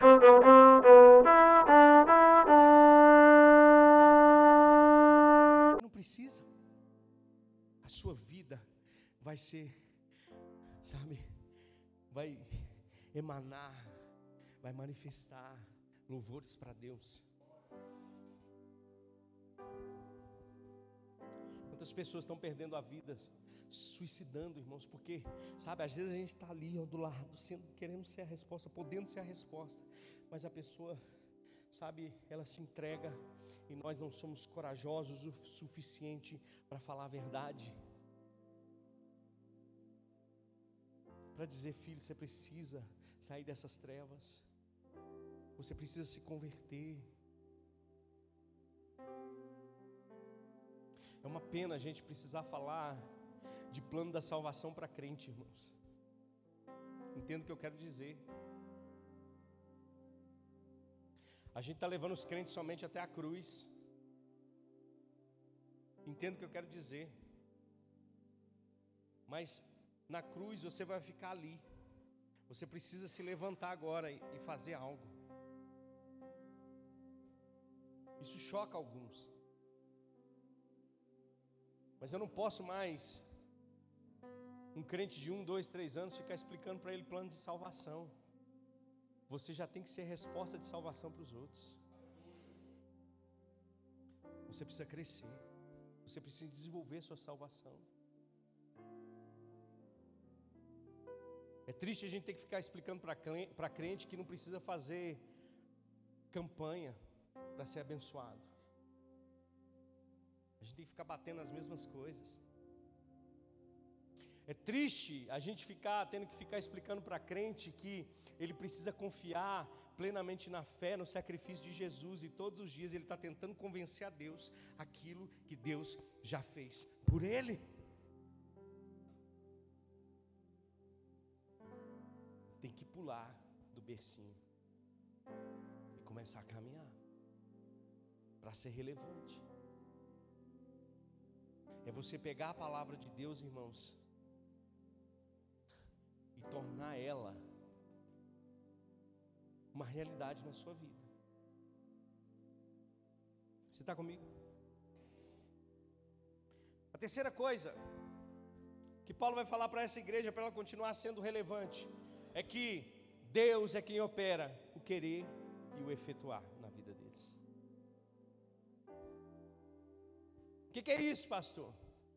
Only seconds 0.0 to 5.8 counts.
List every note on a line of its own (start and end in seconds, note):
0.01 0.21 C4
0.21 0.41 B3
0.41 0.83 C4
0.83 1.24 B3
1.24 1.66 E4
1.67 2.06 D4
2.06 2.46 E4
2.46 5.77 D4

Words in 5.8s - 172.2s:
não precisa. A sua vida vai ser, sabe, vai emanar, vai manifestar louvores para Deus. Quantas pessoas estão perdendo a vida, suicidando, irmãos, porque, sabe, às vezes a gente está ali do lado, sendo, querendo ser a resposta, podendo ser a resposta, mas a pessoa, sabe, ela se entrega e nós não somos corajosos o suficiente para falar a verdade. Para dizer: filho, você precisa sair dessas trevas, você precisa se converter. É uma pena a gente precisar falar de plano da salvação para crente, irmãos. Entendo o que eu quero dizer. A gente está levando os crentes somente até a cruz. Entendo o que eu quero dizer. Mas na cruz você vai ficar ali. Você precisa se levantar agora e fazer algo. Isso choca alguns. Mas eu não posso mais, um crente de um, dois, três anos, ficar explicando para ele plano de salvação. Você já tem que ser resposta de salvação para os outros. Você precisa crescer. Você precisa desenvolver sua salvação. É triste a gente ter que ficar explicando para crente que não precisa fazer campanha para ser abençoado. A gente tem que ficar batendo as mesmas coisas. É triste a gente ficar tendo que ficar explicando para crente que ele precisa confiar plenamente na fé, no sacrifício de Jesus e todos os dias ele está tentando convencer a Deus aquilo que Deus já fez por ele. Tem que pular do bercinho e começar a caminhar para ser relevante. É você pegar a palavra de Deus, irmãos, e tornar ela uma realidade na sua vida. Você está comigo? A terceira coisa que Paulo vai falar para essa igreja, para ela continuar sendo relevante, é que Deus é quem opera o querer e o efetuar na vida deles. O que, que é isso, pastor?